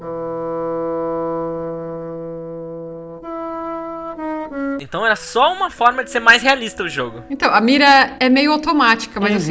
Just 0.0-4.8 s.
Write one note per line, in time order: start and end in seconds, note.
0.00 3.21 E3
3.21 4.16 E4
4.16 4.49 D#4
4.50 4.79 C#4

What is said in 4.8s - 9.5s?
Então era só uma forma de ser mais realista o jogo. Então, a mira é meio automática, mas eu Uhum.